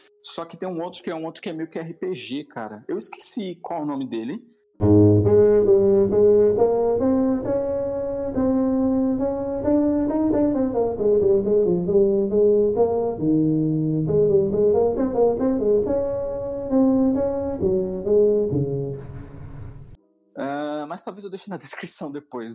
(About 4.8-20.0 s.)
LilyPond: \new Staff \with { instrumentName = "tuba" } { \time 4/4 \tempo 4 = 136 gis,4 gis4 g4 gis4 | ais4 c'4 cis'2 | c'2 cis'4 d'4 | dis'8 d'8 c'8 ais8 gis8 g8 gis8 f8 |
g4 gis4 ais4 dis4~ | dis4 gis8 g8 gis8 ais8 c'8 ais8 | c'8 gis8 cis'2 c'4 | cis'4 fis4 gis4 cis4 | }